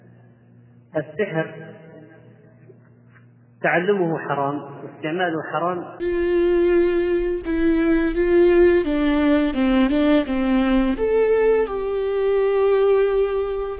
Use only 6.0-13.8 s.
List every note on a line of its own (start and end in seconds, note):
6.00 7.41 F4
7.45 8.15 E4
8.15 8.84 F4
8.84 9.54 D4
9.54 9.89 C4
9.89 10.24 D4
10.25 10.96 C4
10.96 11.66 A4
11.66 13.78 G4